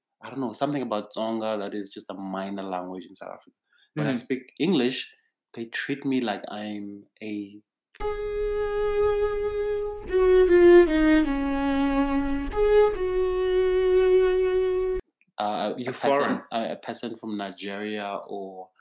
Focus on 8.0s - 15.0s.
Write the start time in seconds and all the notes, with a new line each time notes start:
8.00 G#4
10.09 F#4
10.48 F4
10.87 D#4
11.25 C#4
12.52 G#4
12.95 F#4